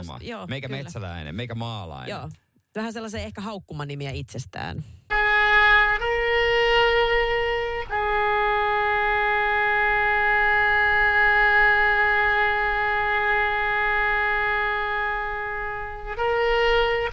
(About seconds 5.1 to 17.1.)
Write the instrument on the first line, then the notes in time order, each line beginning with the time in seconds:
oboe
5.10 G#4
5.99 A#4
7.89 G#4
16.17 A#4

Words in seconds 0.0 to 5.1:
sama. joo, meikä kyllä. metsäläinen, meikä maalainen. Joo. Vähän sellaisen ehkä haukkumanimiä itsestään